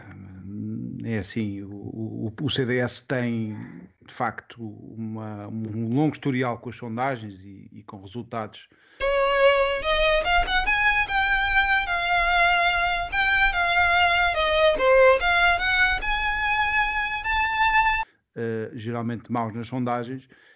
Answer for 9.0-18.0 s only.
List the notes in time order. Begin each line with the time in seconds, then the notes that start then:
9.00 C#5
9.82 D#5
10.24 F5
10.46 F#5
10.66 G#5
11.08 G5
11.86 F5
13.12 G5
13.53 F5
14.34 D#5
14.78 C5
15.20 F5
15.58 F#5
16.01 G#5
17.23 A5